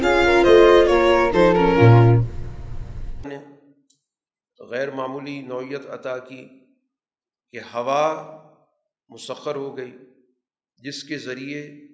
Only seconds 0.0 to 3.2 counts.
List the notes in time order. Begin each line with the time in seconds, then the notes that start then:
0.00 C#4 F4 G#4 F5
0.25 A#4
0.43 A3 C5 D#5
0.86 A#3 A#4 C#5
1.32 F3 D#4 A4 C5
1.54 C#4 A#4
1.76 A#2 F4